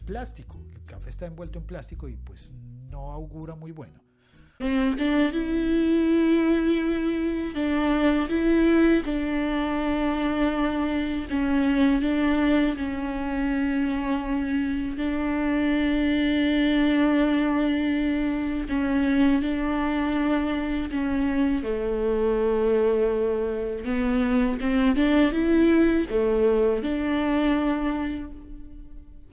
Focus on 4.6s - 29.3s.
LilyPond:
\new Staff \with { instrumentName = "viola" } { \time 4/4 \tempo 4 = 81 c'8 d'8 e'2. | d'4 e'4 d'2~ | d'4 cis'4 d'4 cis'4~ | cis'2 d'2~ |
d'2. cis'4 | d'2 cis'4 a4~ | a2 b4 c'8 d'8 | e'4 a4 d'2 | }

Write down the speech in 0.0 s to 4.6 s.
plástico. El café está envuelto en plástico y pues no augura muy bueno.